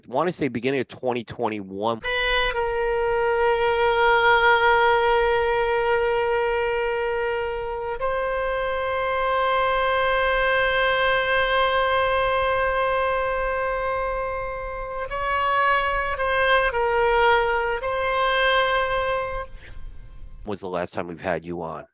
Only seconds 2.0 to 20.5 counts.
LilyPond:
\new Staff \with { instrumentName = "oboe" } { \time 4/4 \tempo 4 = 110 b'4 ais'2.~ | ais'1~ | ais'2. c''4~ | c''1~ |
c''1~ | c''1 | cis''2 c''4 ais'4~ | ais'4 c''2. | }